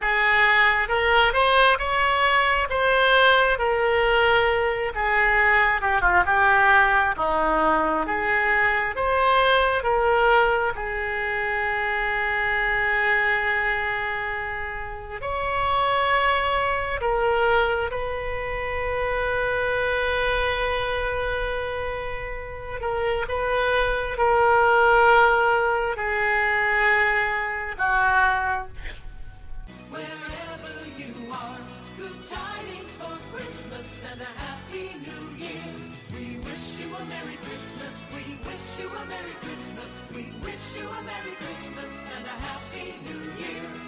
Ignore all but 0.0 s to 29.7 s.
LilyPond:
\new Staff \with { instrumentName = "oboe" } { \time 4/4 \tempo 4 = 67 gis'4 ais'8 c''8 cis''4 c''4 | ais'4. gis'4 g'16 f'16 g'4 | dis'4 gis'4 c''4 ais'4 | gis'1~ |
gis'4 cis''2 ais'4 | b'1~ | b'4. ais'8 b'4 ais'4~ | ais'4 gis'2 fis'4 | }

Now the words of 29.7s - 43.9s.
wherever you are. Good tidings for Christmas and a happy new year. We wish you a Merry Christmas, we wish you a Merry Christmas, we wish you a Merry Christmas and a happy new year.